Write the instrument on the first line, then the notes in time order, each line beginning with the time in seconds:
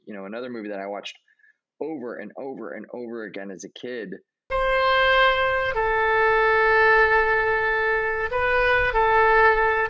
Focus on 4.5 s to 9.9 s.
oboe
4.50 C5
5.74 A4
8.31 B4
8.93 A4